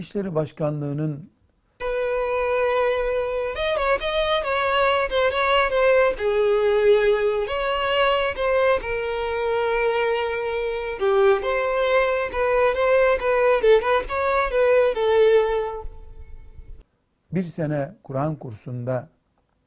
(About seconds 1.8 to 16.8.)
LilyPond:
\new Staff \with { instrumentName = "violin" } { \time 4/4 \tempo 4 = 137 b'1 | dis''8 cis''8 dis''4 cis''4. c''8 | cis''4 c''4 gis'2~ | gis'4 cis''2 c''4 |
ais'1~ | ais'4 g'4 c''2 | b'4 c''4 b'4 a'8 b'8 | cis''4 b'4 a'2 | }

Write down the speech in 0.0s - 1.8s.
İşleri Başkanlığı'nın